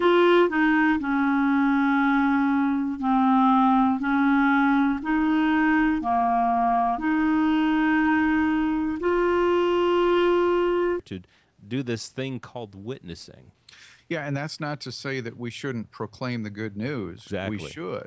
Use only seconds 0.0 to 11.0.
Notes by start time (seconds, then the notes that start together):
0.00 F4
0.49 D#4
1.00 C#4
3.00 C4
3.99 C#4
5.02 D#4
6.01 A#3
6.98 D#4
9.00 F4